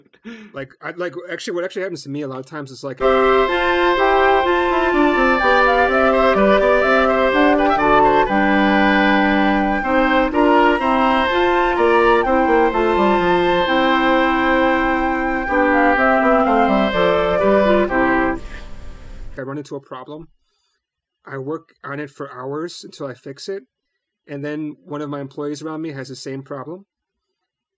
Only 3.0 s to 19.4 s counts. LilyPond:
<<
  \new Staff \with { instrumentName = "flute" } { \time 4/4 \tempo 4 = 125 e''4 a''4 g''4 a''4~ | a''4 g''8 f''8 e''4 d''4 | e''4 fis''8 g''8 a''4 g''4~ | g''2.~ g''16 ais''8.~ |
ais''4~ ais''16 a''4 ais''4 g''8.~ | g''16 a''2 g''4.~ g''16~ | g''2~ g''8 f''8 e''4 | f''8 e''8 d''2 c''4 | }
  \new Staff \with { instrumentName = "oboe" } { \time 4/4 c''1 | d''2~ d''8 c''8 b'8 d''8~ | d''8 c''4 b'16 e''16 d''8 c''8 b'4~ | b'2~ b'16 c''4 ais'8.~ |
ais'16 c''2 d''4 c''8.~ | c''1~ | c''2 g'2 | c''2 b'4 g'4 | }
  \new Staff \with { instrumentName = "clarinet" } { \time 4/4 g'4 f'4 g'4 f'4~ | f'4 g'2.~ | g'2 fis'4 d'4~ | d'2~ d'16 dis'4 f'8.~ |
f'16 c'4 f'2 e'8.~ | e'16 f'2 e'4.~ e'16~ | e'2 d'4 c'4~ | c'4 a'4 g'8 f'8 e'4 | }
  \new Staff \with { instrumentName = "bassoon" } { \time 4/4 c'4 f'4 e'4 f'8 e'8 | d'8 c'8 b4 c'4 g8 b8 | c'4 d'4 d4 g4~ | g2~ g16 c'4 d'8.~ |
d'16 e'4 f'4 ais4 c'8 ais16~ | ais16 a8 g8 f4 c'4.~ c'16~ | c'2 b4 c'8 b8 | a8 g8 f4 g4 c4 | }
>>